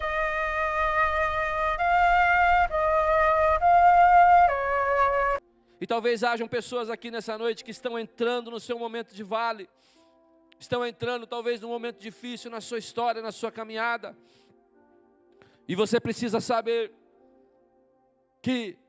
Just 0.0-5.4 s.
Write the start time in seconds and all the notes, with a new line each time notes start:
0.00 D#5
1.78 F5
2.69 D#5
3.59 F5
4.48 C#5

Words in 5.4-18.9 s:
E talvez hajam pessoas aqui nessa noite que estão entrando no seu momento de vale, estão entrando talvez num momento difícil na sua história, na sua caminhada. E você precisa saber que